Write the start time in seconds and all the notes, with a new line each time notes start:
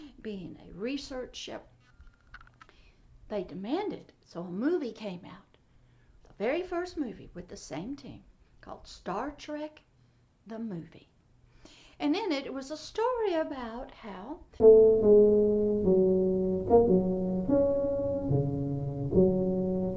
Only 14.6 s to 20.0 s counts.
14.60 A3
15.01 G#3
15.84 F#3
16.70 A#3
16.88 F#3
17.48 C#4
18.29 C#3
19.14 F#3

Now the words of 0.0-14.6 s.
being a research ship, they demanded. So a movie came out, the very first movie with the same team called Star Trek the Movie. And in it, it was a story about how